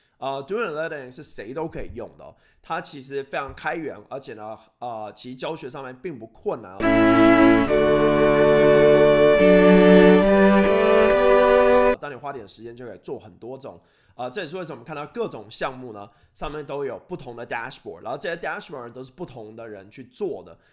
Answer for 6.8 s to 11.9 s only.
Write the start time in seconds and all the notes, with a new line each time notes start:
6.80 A2 C#4 E4 E5
7.66 D3 A3 F#4 D5
9.37 F#3 D4 A4
10.20 G3 G4
10.27 B4
10.67 A3
11.11 B3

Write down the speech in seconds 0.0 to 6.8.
呃，Doing Learning 是谁都可以用的，它其实非常开源，而且呢，呃，其实教学上面并不困难啊。